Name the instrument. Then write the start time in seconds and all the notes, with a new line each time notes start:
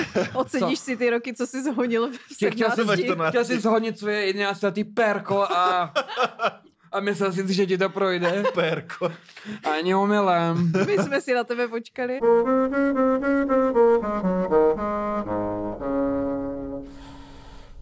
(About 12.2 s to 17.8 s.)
bassoon
12.20 A#3
12.43 C4
12.70 C#4
12.93 C4
13.20 C#4
13.48 C4
13.73 A#3
14.01 G#3
14.22 F#3
14.49 D#3
14.75 G#3
15.24 G#2
15.79 C#3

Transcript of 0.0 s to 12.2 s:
Oceníš si ty roky, co jsi zhonil v Chtěl, chtěl, jsem, 17. to na- chtěl jsem zhodnit svoje 11 letý perko a, a myslel si, že ti to projde. Perko. Ani omylem. My jsme si na tebe počkali.